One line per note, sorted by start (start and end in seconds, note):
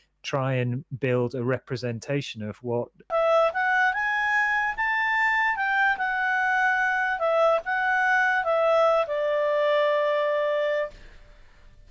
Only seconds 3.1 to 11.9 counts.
3.10 3.51 E5
3.53 3.93 F#5
3.93 4.75 G#5
4.76 5.56 A5
5.56 5.96 G5
5.97 7.19 F#5
7.19 7.59 E5
7.65 8.44 F#5
8.44 9.05 E5
9.07 10.90 D5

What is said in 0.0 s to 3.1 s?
try and build a representation of what